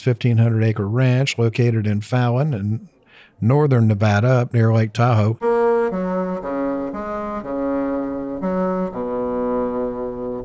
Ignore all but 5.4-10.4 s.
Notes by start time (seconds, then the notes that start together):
5.41 A#3
5.90 F#3
6.41 C#3
6.92 G#3
7.43 C#3
8.40 F#3
8.91 B2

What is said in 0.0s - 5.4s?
1,500 acre ranch located in Fallon in northern Nevada up near Lake Tahoe.